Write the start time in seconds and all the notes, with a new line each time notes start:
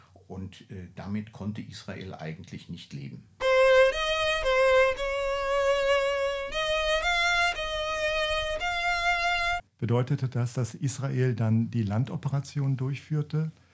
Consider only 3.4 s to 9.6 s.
3.41 C5
3.92 D#5
4.43 C5
4.96 C#5
6.51 D#5
7.02 F5
7.55 D#5
8.60 F5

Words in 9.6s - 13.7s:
Bedeutete das, dass Israel dann die Landoperation durchführte,